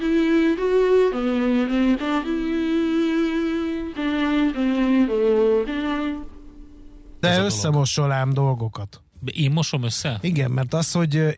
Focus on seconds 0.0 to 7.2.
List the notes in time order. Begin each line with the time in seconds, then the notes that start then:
0.00 E4
0.57 F#4
1.11 B3
1.67 C4
1.99 D4
2.23 E4
3.96 D4
4.54 C4
5.08 A3
5.66 D4